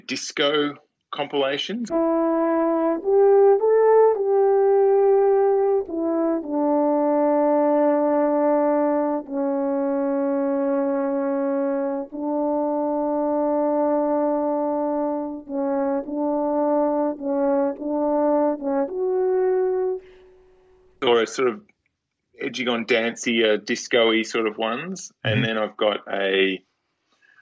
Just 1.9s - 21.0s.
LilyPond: \new Staff \with { instrumentName = "horn" } { \time 4/4 \tempo 4 = 106 e'2 g'4 a'4 | g'2. e'4 | d'1~ | d'4 cis'2.~ |
cis'2 d'2~ | d'1 | cis'4 d'2 cis'4 | d'4. cis'8 fis'2 | }